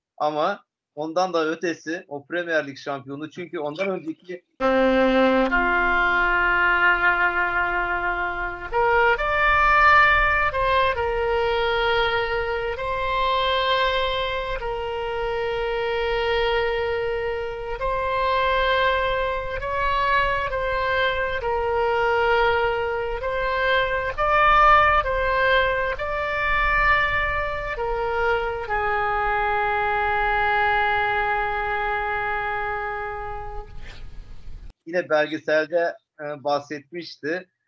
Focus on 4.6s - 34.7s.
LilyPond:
\new Staff \with { instrumentName = "oboe" } { \time 4/4 \tempo 4 = 66 c'4 f'2.~ | f'8 ais'8 d''4. c''8 ais'4~ | ais'4 c''2 ais'4~ | ais'2~ ais'8 c''4.~ |
c''8 cis''4 c''4 ais'4.~ | ais'8 c''4 d''4 c''4 d''8~ | d''4. ais'4 gis'4.~ | gis'1 | }